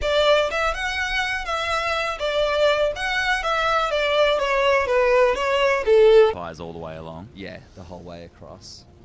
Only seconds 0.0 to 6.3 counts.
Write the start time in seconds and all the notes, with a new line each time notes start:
0.01 D5
0.50 E5
0.74 F#5
1.45 E5
2.19 D5
2.95 F#5
3.43 E5
3.90 D5
4.39 C#5
4.86 B4
5.35 C#5
5.85 A4